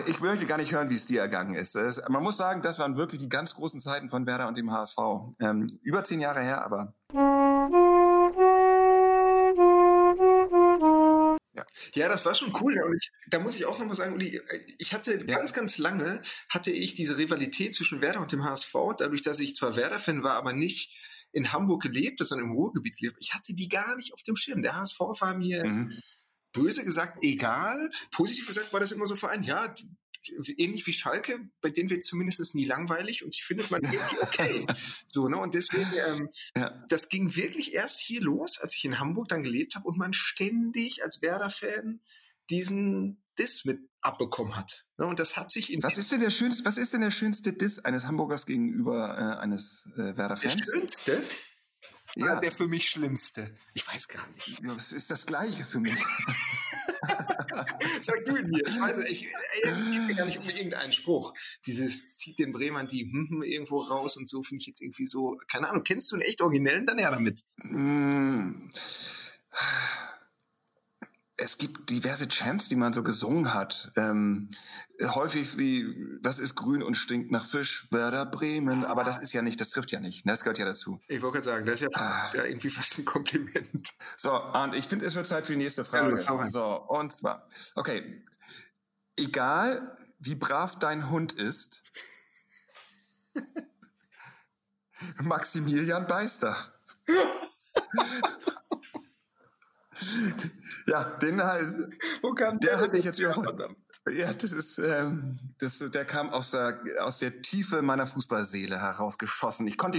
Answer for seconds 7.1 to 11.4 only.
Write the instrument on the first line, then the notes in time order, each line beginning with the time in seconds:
saxophone
7.10 C#4
7.68 F4
8.32 F#4
9.53 F4
10.15 F#4
10.48 F4
10.77 D#4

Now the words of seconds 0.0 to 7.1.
ich möchte gar nicht hören, wie es dir ergangen ist. Man muss sagen, das waren wirklich die ganz großen Zeiten von Werder und dem HSV. Ähm, über zehn Jahre her, aber